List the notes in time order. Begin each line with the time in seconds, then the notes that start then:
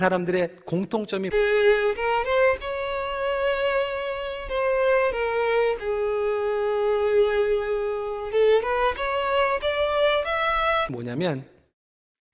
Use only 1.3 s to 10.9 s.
1.31 G#4
1.95 A#4
2.25 C5
2.61 C#5
4.48 C5
5.12 A#4
5.79 G#4
8.31 A4
8.62 B4
8.96 C#5
9.61 D5
10.24 E5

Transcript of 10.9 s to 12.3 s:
뭐냐면